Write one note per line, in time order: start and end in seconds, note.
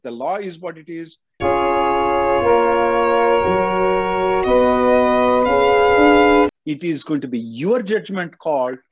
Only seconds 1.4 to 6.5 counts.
1.40 2.41 C#4
1.40 3.41 F4
1.40 2.42 G#4
1.40 4.42 C#5
2.41 3.43 A#3
2.41 4.45 A#4
3.41 4.45 F#3
3.41 5.45 F#4
4.43 5.46 B3
4.43 6.48 B4
4.43 5.44 D#5
5.44 5.96 C#4
5.44 6.49 G#4
5.44 6.46 F5
5.96 6.46 D4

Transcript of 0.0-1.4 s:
The law is what it is.